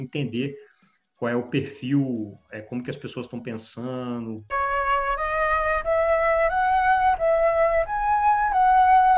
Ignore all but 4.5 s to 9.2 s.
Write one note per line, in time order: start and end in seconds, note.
4.50 5.17 C#5
5.17 5.83 D#5
5.84 6.49 E5
6.49 7.15 F#5
7.18 7.85 E5
7.85 8.52 G#5
8.52 9.18 F#5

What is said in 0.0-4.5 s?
entender qual é o perfil, é, como que as pessoas estão pensando